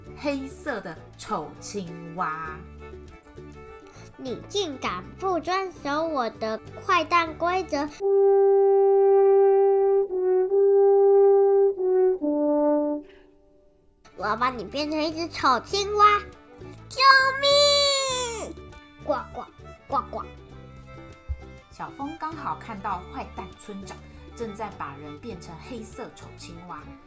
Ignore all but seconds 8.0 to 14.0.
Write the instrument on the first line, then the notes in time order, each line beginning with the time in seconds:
horn
8.00 G4
10.09 F#4
10.48 G4
11.77 F#4
12.21 D4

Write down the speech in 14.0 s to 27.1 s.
我要把你变成一只丑青蛙！救命！呱呱呱呱！小风刚好看到坏蛋村长正在把人变成黑色丑青蛙，